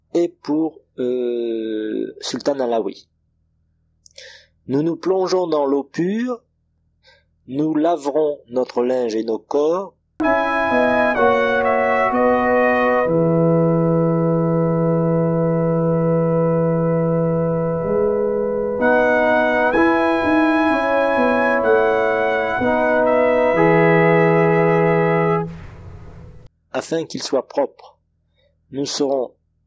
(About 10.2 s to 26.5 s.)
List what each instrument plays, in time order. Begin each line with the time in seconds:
10.20 tuba C#4, trombone E4, horn E5, trumpet G#5
10.69 tuba B3, horn D#5
11.14 tuba A#3, trombone F#4, horn C#5, trumpet F#5
11.63 trumpet E5
12.11 tuba B3, horn B4, trumpet D#5
13.05 tuba E3, trombone G#4, trumpet E5
17.83 tuba G#3
18.79 tuba B3, trombone D#4, trumpet F#5
19.72 tuba E4, trombone E4, trumpet G#5
20.23 tuba D#4
20.69 tuba C#4, horn C#5
21.16 tuba B3
21.62 tuba A3, trumpet F#5
22.58 tuba B3, trombone D#4, horn B4
23.05 trumpet E5
23.53 tuba E3, trombone G#4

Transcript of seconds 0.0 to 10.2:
et pour euh, Sultan Alaoui. Nous nous plongeons dans l'eau pure nous laverons notre linge et nos corps